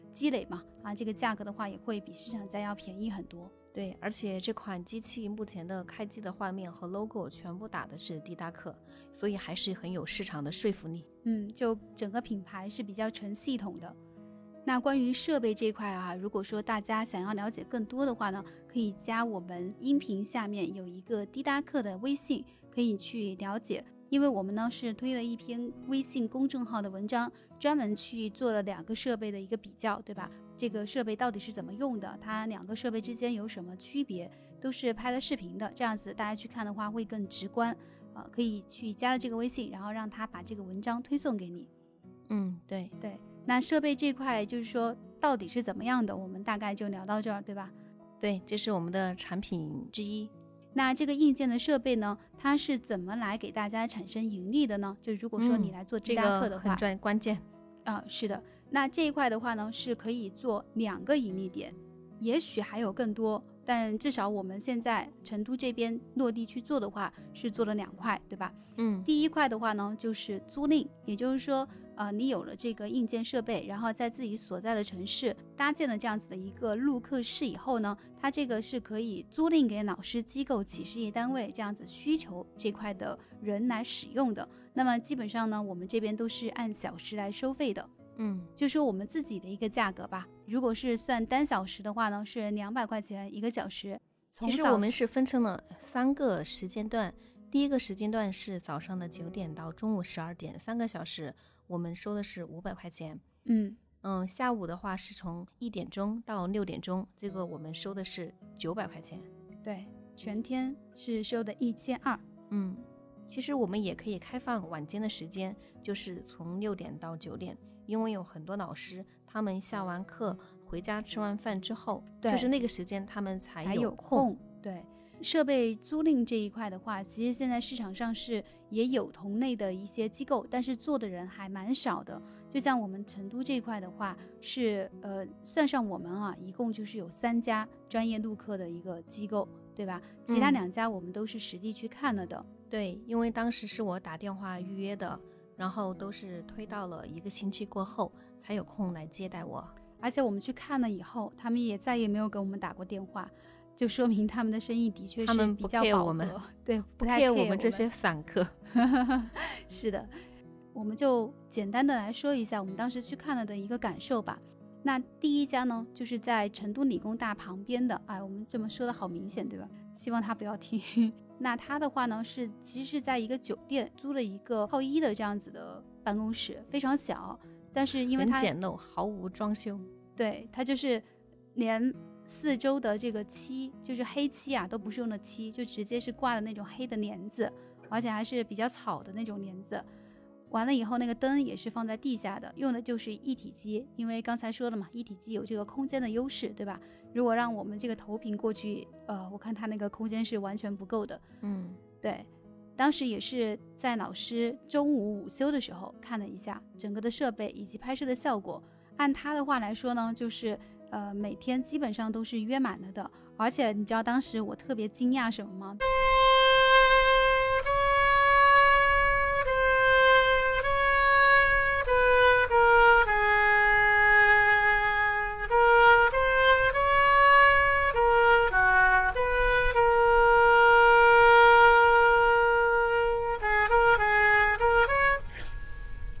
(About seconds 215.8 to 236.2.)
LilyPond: \new Staff \with { instrumentName = "oboe" } { \time 4/4 \tempo 4 = 99 c''2. cis''4~ | cis''2 c''2 | cis''2 b'4 ais'4 | gis'1 |
ais'4 c''4 cis''2 | ais'4 fis'4 b'4 ais'4~ | ais'1~ | ais'4 gis'8 ais'8 gis'4 ais'8 cis''8 | }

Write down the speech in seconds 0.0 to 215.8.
积累嘛，啊，这个价格的话也会比市场价要便宜很多。对，而且这款机器目前的开机的画面和 logo 全部打的是迪达克，所以还是很有市场的说服力。嗯，就整个品牌是比较成系统的。那关于设备这块啊，如果说大家想要了解更多的话呢，可以加我们音频下面有一个滴答课的微信，可以去了解。因为我们呢是推了一篇微信公众号的文章，专门去做了两个设备的一个比较，对吧？这个设备到底是怎么用的？它两个设备之间有什么区别？都是拍了视频的，这样子大家去看的话会更直观。呃，可以去加了这个微信，然后让他把这个文章推送给你。嗯，对对。那设备这块就是说到底是怎么样的，我们大概就聊到这儿，对吧？对，这是我们的产品之一。那这个硬件的设备呢，它是怎么来给大家产生盈利的呢？就如果说你来做这达课的话，很关键啊，是的。那这一块的话呢，是可以做两个盈利点，也许还有更多。但至少我们现在成都这边落地去做的话，是做了两块，对吧？嗯，第一块的话呢，就是租赁，也就是说，呃，你有了这个硬件设备，然后在自己所在的城市搭建了这样子的一个录课室以后呢，它这个是可以租赁给老师机构、企事业单位这样子需求这块的人来使用的。那么基本上呢，我们这边都是按小时来收费的。嗯，就说我们自己的一个价格吧。如果是算单小时的话呢，是两百块钱一个小时。其实我们是分成了三个时间段，第一个时间段是早上的九点到中午十二点，三个小时，我们收的是五百块钱。嗯嗯，下午的话是从一点钟到六点钟，这个我们收的是九百块钱。对，全天是收的一千二。嗯，其实我们也可以开放晚间的时间，就是从六点到九点。因为有很多老师，他们下完课回家吃完饭之后，就是那个时间他们才有空。对，设备租赁这一块的话，其实现在市场上是也有同类的一些机构，但是做的人还蛮少的。就像我们成都这一块的话，是呃，算上我们啊，一共就是有三家专业录课的一个机构，对吧？其他两家我们都是实地去看了的。对，因为当时是我打电话预约的。然后都是推到了一个星期过后才有空来接待我，而且我们去看了以后，他们也再也没有给我们打过电话，就说明他们的生意的确是比较饱和。对，不太我们这些散客。是的，我们就简单的来说一下我们当时去看了的一个感受吧。那第一家呢，就是在成都理工大旁边的，哎，我们这么说的好明显，对吧？希望他不要听。那他的话呢，是其实是在一个酒店租了一个套一的这样子的办公室，非常小，但是因为它简陋，毫无装修。对，它就是连四周的这个漆，就是黑漆啊，都不是用的漆，就直接是挂的那种黑的帘子，而且还是比较草的那种帘子。完了以后，那个灯也是放在地下的，用的就是一体机，因为刚才说了嘛，一体机有这个空间的优势，对吧？如果让我们这个投屏过去，呃，我看它那个空间是完全不够的。嗯，对，当时也是在老师中午午休的时候看了一下整个的设备以及拍摄的效果，按他的话来说呢，就是呃每天基本上都是约满了的，而且你知道当时我特别惊讶什么吗？